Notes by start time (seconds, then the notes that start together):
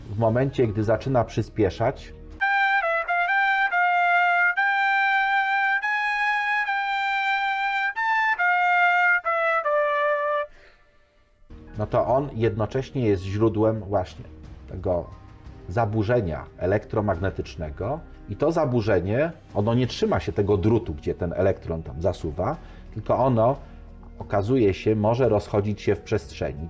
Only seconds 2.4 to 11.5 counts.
2.40 G5
2.82 E5
3.07 F5
3.27 G5
3.71 F5
4.56 G5
5.81 G#5
6.65 G5
7.95 A5
8.38 F5
9.24 E5
9.64 D5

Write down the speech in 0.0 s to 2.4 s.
w momencie, gdy zaczyna przyspieszać,